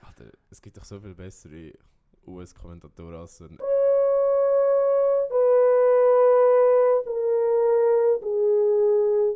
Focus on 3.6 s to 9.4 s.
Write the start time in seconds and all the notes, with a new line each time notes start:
3.60 C#5
5.30 B4
7.06 A#4
8.22 G#4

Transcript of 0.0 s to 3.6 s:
Alter, es gibt doch so viel bessere US-Kommentatoren als ein